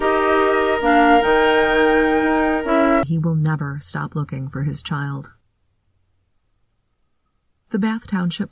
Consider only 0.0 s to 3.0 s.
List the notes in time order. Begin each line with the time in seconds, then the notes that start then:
0.00 D#4 G4 A#4 D#5
0.81 A#3 D4 F5
1.20 D#3 D#4 G5
2.22 D#4
2.64 C#4 E4 E5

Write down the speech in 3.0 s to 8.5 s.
he will never stop looking for his child. The Bath Township